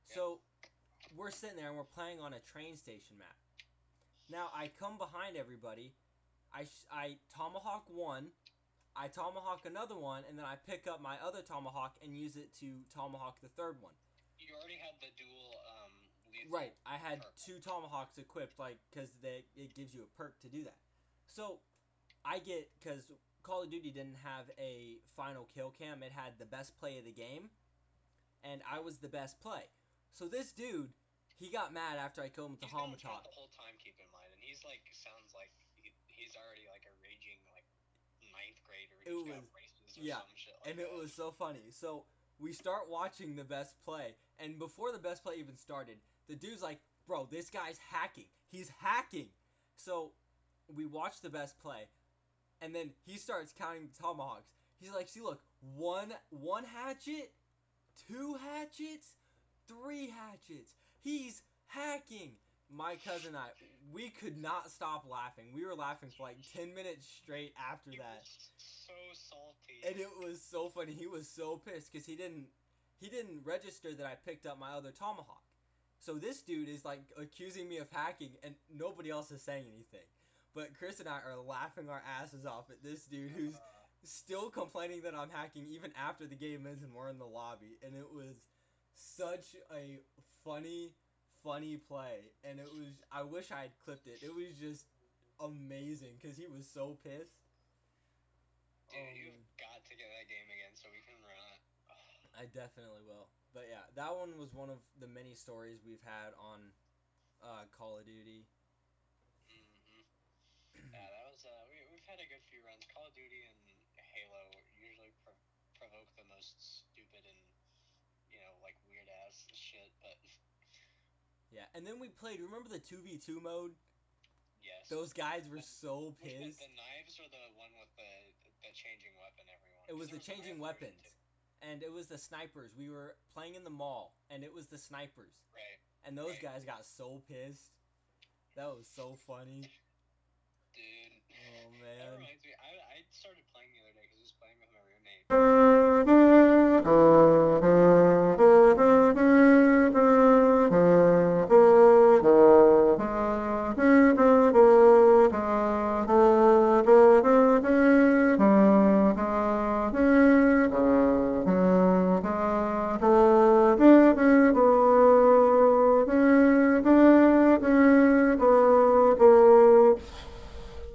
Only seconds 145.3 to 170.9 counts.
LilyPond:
\new Staff \with { instrumentName = "bassoon" } { \time 4/4 \tempo 4 = 78 c'4 d'4 e4 f4 | ais8 c'8 cis'4 c'4 f4 | ais4 dis4 gis4 cis'8 c'8 | ais4 gis4 a4 ais8 c'8 |
cis'4 g4 gis4 cis'4 | cis4 fis4 gis4 a4 | d'8 cis'8 b2 cis'4 | d'4 cis'4 b4 ais4 | }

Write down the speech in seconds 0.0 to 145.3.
yeah. So we're sitting there and we're playing on a train station map. Now I come behind everybody. I sh- I tomahawk one, I tomahawk another one, and then I pick up my other tomahawk and use it to tomahawk the third one. you already had the dual um. Right. I had perk. two tomahawks equipped, like because they it gives you a perk to do that. So I get because Call of Duty didn't have a final kill cam. It had the best play of the game, and I was the best play. So this dude, he got mad after I killed him with the He's Hamatot. the whole time. Keep in mind, and he's like sounds like he, he's already like a raging like ninth grader. It was- or yeah, some shit like and it was so funny. So we start watching the best play, and before the best play even started, the dude's like, "Bro, this guy's hacking. He's hacking." So we watch the best play, and then he starts counting the tomahawks. He's like, "See, look, one one hatchet, two hatchets, three hatchets. He's hacking." My cousin and I, we could not stop laughing. We were laughing for like ten minutes straight after He that so salty. and it was so funny. He was so pissed because he didn't he didn't register that I picked up my other tomahawk. So this dude is like accusing me of hacking, and nobody else is saying anything. But Chris and I are laughing our asses off at this dude who's still complaining that I'm hacking even after the game ends and we're in the lobby. And it was such a funny, funny play. And it was I wish I had clipped it. It was just amazing because he was so pissed. dude, Oh, you've got to get that game again so we can run it. I definitely will. But yeah, that one was one of the many stories we've had on uh, Call of Duty. hmm yeah, that was. Uh, we, we've had a good few runs. Call of Duty and Halo usually pro- provoke the most stupid and you know like weird ass shit. But Yeah, and then we played. Remember the two v two mode? yes, Those guys were so pissed. the knives or the one with the the changing weapon? Everyone. It was the changing weapons, and it was the snipers. We were playing in the mall, and it was the snipers. Right, and those Right. guys got so pissed. That was so funny. dude. Oh man, That reminds me. I, I started playing the other day because I was playing with my roommate,